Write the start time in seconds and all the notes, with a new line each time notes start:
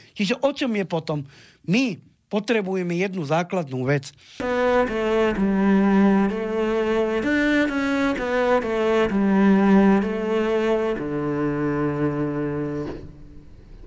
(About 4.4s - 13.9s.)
4.40 B3
4.88 A3
5.36 G3
6.29 A3
7.23 D4
7.68 C#4
8.18 B3
8.62 A3
9.10 G3
10.02 A3
10.98 D3